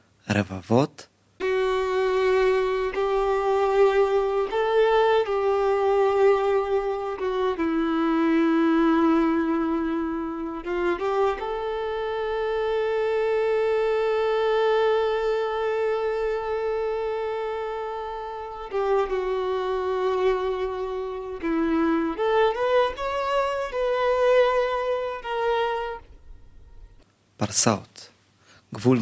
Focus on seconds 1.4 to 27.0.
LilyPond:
\new Staff \with { instrumentName = "violin" } { \time 4/4 \tempo 4 = 78 fis'2 g'2 | a'4 g'2~ g'8 fis'8 | e'1 | f'8 g'8 a'2.~ |
a'1~ | a'2~ a'8 g'8 fis'4~ | fis'2 e'4 a'8 b'8 | cis''4 b'2 ais'4 | }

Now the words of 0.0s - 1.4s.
רבבות,